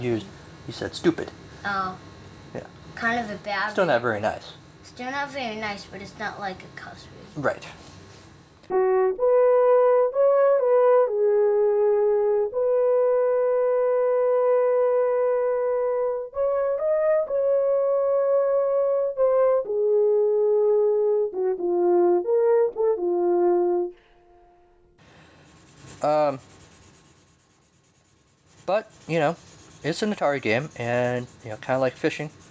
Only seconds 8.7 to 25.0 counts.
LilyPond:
\new Staff \with { instrumentName = "horn" } { \time 4/4 \tempo 4 = 126 fis'4 b'2 cis''4 | b'4 gis'2. | b'1~ | b'1 |
cis''4 dis''4 cis''2~ | cis''2 c''4 gis'4~ | gis'2~ gis'8 fis'8 f'4~ | f'8 ais'4 a'8 f'2 | }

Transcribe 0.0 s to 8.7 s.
He used, he said stupid. Oh. Yeah. Kind of a bad. Still not very nice. Still not very nice, but it's not like a cuss word. Right.